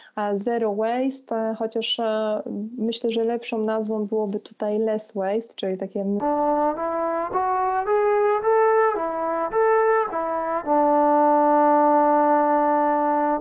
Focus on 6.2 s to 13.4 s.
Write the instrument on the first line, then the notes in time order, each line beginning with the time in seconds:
trombone
6.20 D4
6.76 E4
7.32 F#4
7.86 G#4
8.42 A4
8.95 E4
9.51 A4
10.11 E4
10.64 D4